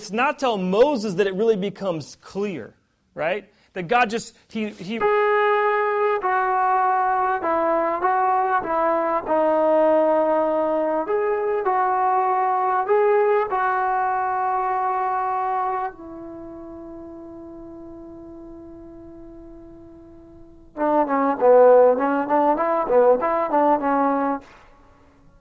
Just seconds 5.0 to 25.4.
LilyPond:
\new Staff \with { instrumentName = "trombone" } { \time 4/4 \tempo 4 = 99 gis'2 fis'2 | e'4 fis'4 e'4 dis'4~ | dis'2 gis'4 fis'4~ | fis'4 gis'4 fis'2~ |
fis'2 e'2~ | e'1~ | e'2 d'8 cis'8 b4 | cis'8 d'8 e'8 b8 e'8 d'8 cis'4 | }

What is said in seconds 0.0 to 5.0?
it's not till Moses that it really becomes clear, right? That God just, he, he